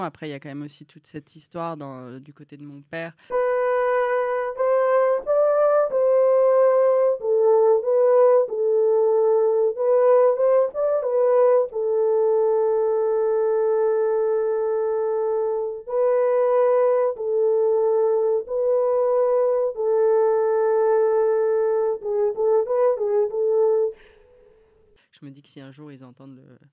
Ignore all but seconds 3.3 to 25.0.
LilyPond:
\new Staff \with { instrumentName = "horn" } { \time 4/4 \tempo 4 = 93 b'2 c''4 d''4 | c''2 a'4 b'4 | a'2 b'4 c''8 d''8 | b'4 a'2.~ |
a'2.~ a'8 b'8~ | b'4. a'2 b'8~ | b'4. a'2~ a'8~ | a'4 gis'8 a'8 b'8 gis'8 a'4 | }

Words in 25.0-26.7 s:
Je me dis que si un jour ils entendent